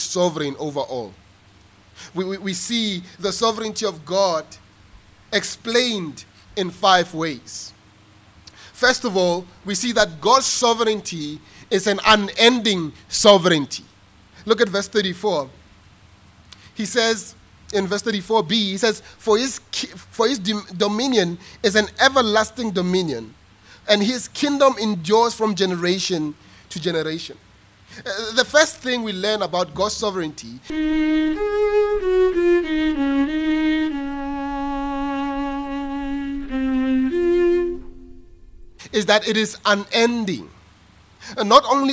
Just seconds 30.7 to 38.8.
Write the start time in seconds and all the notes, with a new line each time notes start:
30.70 D#4
31.35 G#4
32.00 F#4
32.34 F4
32.63 D#4
32.95 C#4
33.27 D#4
33.90 C#4
36.49 C4
37.10 F4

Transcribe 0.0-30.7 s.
sovereign over all. We, we, we see the sovereignty of God explained in five ways. First of all, we see that God's sovereignty is an unending sovereignty. Look at verse 34. He says in verse 34b, he says, For his, for his dominion is an everlasting dominion, and his kingdom endures from generation to generation. Uh, the first thing we learn about God's sovereignty